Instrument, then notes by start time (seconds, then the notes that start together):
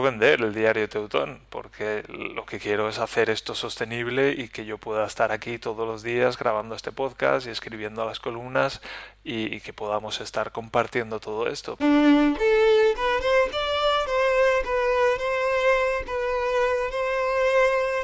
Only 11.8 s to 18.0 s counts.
violin
11.80 D4
12.38 A4
12.96 B4
13.20 C5
13.52 D5
14.06 C5
14.64 B4
15.18 C5
16.06 B4
16.90 C5